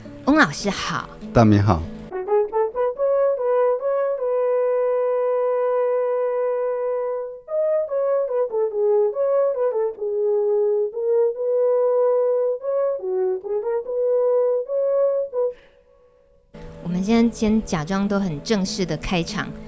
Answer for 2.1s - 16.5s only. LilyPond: \new Staff \with { instrumentName = "horn" } { \time 4/4 \tempo 4 = 143 fis'8 gis'8 a'8 b'8 cis''4 b'4 | cis''4 b'2.~ | b'1~ | b'8. dis''4 cis''4 b'8 a'8 gis'16~ |
gis'8. cis''4 b'8 a'8 gis'4~ gis'16~ | gis'4 ais'4 b'2~ | b'4 cis''4 fis'4 gis'8 ais'8 | b'2 cis''4. b'8 | }